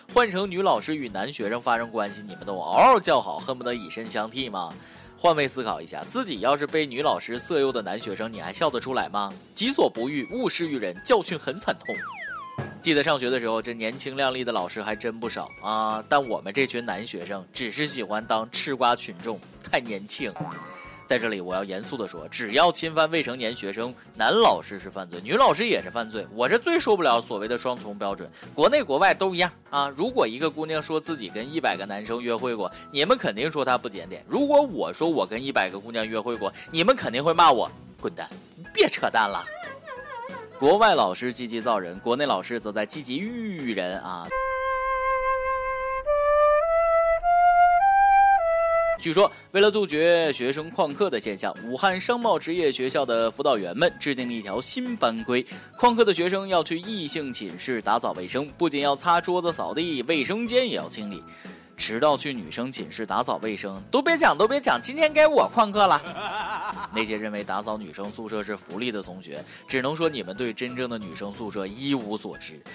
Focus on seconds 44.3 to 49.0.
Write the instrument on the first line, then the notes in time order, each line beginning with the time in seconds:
flute
44.30 C5
46.05 D5
46.60 E5
47.21 F5
47.80 G5
48.38 E5